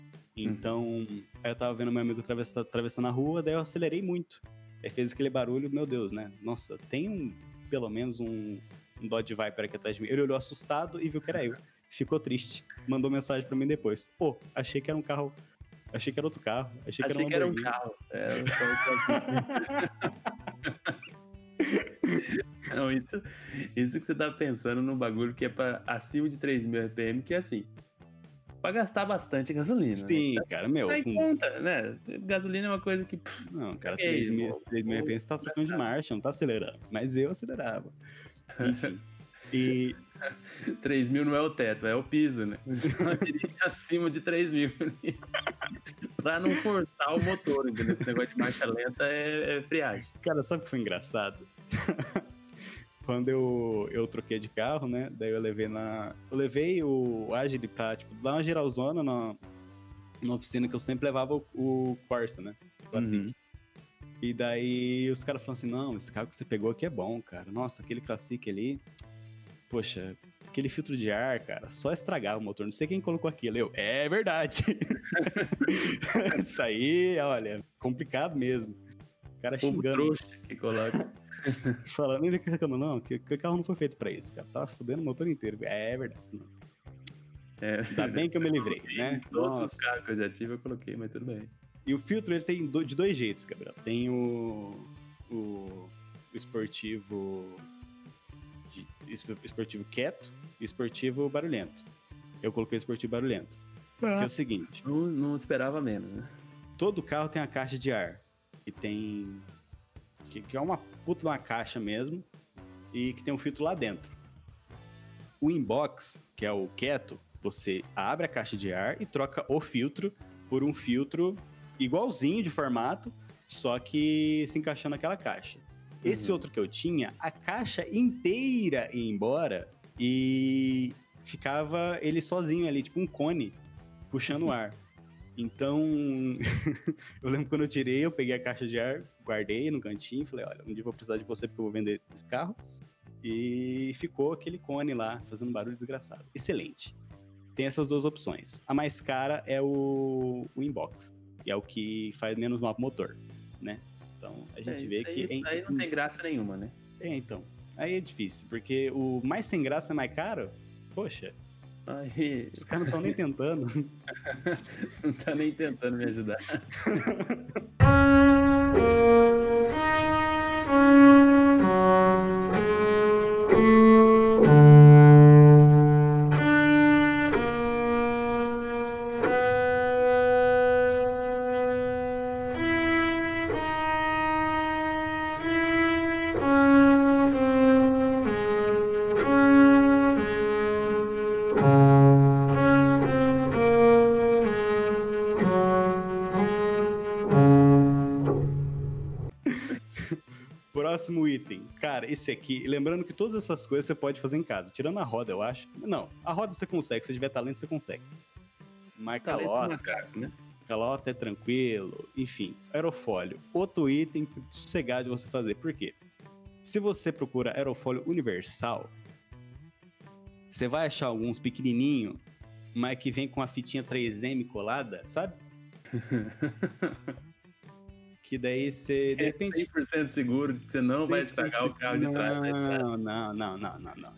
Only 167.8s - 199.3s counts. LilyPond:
\new Staff \with { instrumentName = "double bass" } { \time 4/4 \tempo 4 = 63 cis'4 ais4 dis'4 cis'4 | fis4 gis4 a4 d4~ | d4 d'4 ais2 | b2.~ b8 e'8~ |
e'8 dis'2 e'4 cis'8~ | cis'8 c'4 gis4 cis'4 gis8~ | gis4 cis4 cis'8 c'8 ais4 | gis4 fis4 gis4 cis4 | }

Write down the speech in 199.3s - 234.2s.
Próximo item. Cara, esse aqui, lembrando que todas essas coisas você pode fazer em casa, tirando a roda, eu acho. Não, a roda você consegue, se tiver talento, você consegue. Marca calota. Macaco, né? calota é tranquilo, enfim, aerofólio. Outro item sossegado de você fazer. Por quê? Se você procura aerofólio universal, você vai achar alguns pequenininho, mas que vem com a fitinha 3M colada, sabe? que daí você, de é repente... É 100% seguro que você não vai estragar o carro de trás. Não, não, não, não, não, não.